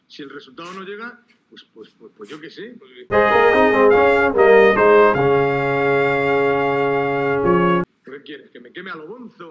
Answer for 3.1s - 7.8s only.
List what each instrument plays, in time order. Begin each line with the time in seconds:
3.10 tuba G#3, trombone G#4, horn C5, trumpet D#5
3.31 tuba A#3, horn A#4
3.51 tuba C4, trombone D#4, horn G#4
3.72 tuba G#3, trombone C4
3.90 trombone C#4, tuba C#4, trumpet F5
4.33 tuba G3, trombone A#3, horn A#4, trumpet D#5
4.75 tuba G#3, trombone D#4, horn G#4, trumpet C5
5.14 tuba C#3, trombone C#4, trumpet F5
7.43 tuba F3, trumpet C#5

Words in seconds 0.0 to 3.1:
Si el resultado no llega, pues, pues, pues, pues yo qué sé, pues,